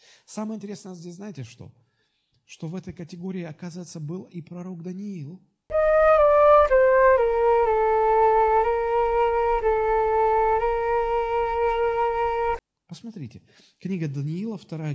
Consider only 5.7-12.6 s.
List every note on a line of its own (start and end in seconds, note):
5.70 6.18 D#5
6.18 6.67 D5
6.70 7.17 C5
7.17 7.66 A#4
7.66 8.63 A4
8.63 9.61 A#4
9.61 10.59 A4
10.59 12.56 A#4